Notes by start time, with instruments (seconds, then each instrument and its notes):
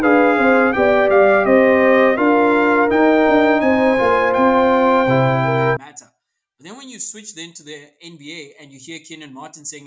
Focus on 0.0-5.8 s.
0.00 tuba D4, trombone G#4, horn B4, trumpet F5
0.37 tuba C4, horn C5
0.72 tuba B3, trombone G4, horn D5, trumpet G5
1.09 tuba G3, trumpet F5
1.45 tuba C4, horn C5, trumpet D#5
2.16 tuba D4, trombone F4, horn A#4, trumpet F5
2.88 trombone D#4, tuba D#4, trumpet G5
3.28 tuba D4
3.60 tuba C4, horn C5, trumpet G#5
3.97 tuba A#3, trombone F4
4.33 tuba C4, trumpet G5
5.06 tuba C3, trombone E4
5.44 horn A#4